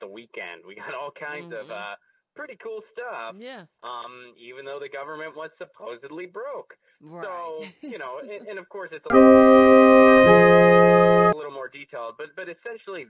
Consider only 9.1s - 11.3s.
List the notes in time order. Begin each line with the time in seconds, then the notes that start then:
9.10 C4 G4 C5 D#5
10.23 F3 G#4